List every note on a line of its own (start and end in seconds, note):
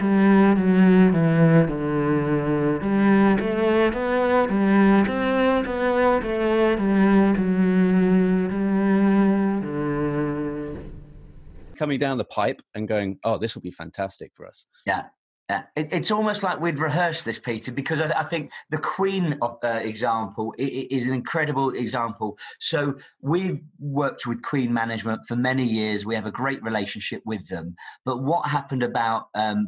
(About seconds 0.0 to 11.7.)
0.00 0.56 G3
0.56 1.12 F#3
1.12 1.68 E3
1.68 2.80 D3
2.80 3.37 G3
3.39 3.93 A3
3.93 4.48 B3
4.48 5.05 G3
5.07 5.63 C4
5.64 6.21 B3
6.22 6.78 A3
6.78 7.34 G3
7.36 8.49 F#3
8.49 9.61 G3
9.61 10.74 D3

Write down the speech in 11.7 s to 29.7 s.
coming down the pipe and going, oh, this will be fantastic for us? Yeah, yeah, it, it's almost like we'd rehearsed this, Peter, because I, I think the Queen uh, example is an incredible example. So we've worked with Queen management for many years. We have a great relationship with them. But what happened about um,